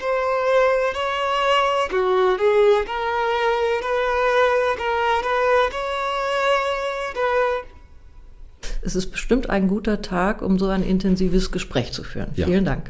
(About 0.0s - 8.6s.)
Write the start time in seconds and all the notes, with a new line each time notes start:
0.00 C5
0.94 C#5
1.91 F#4
2.38 G#4
2.86 A#4
3.81 B4
4.78 A#4
5.23 B4
5.71 C#5
7.15 B4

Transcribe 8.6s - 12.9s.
es ist bestimmt ein guter Tag, um so ein intensives Gespräch zu führen. ja, Vielen Dank.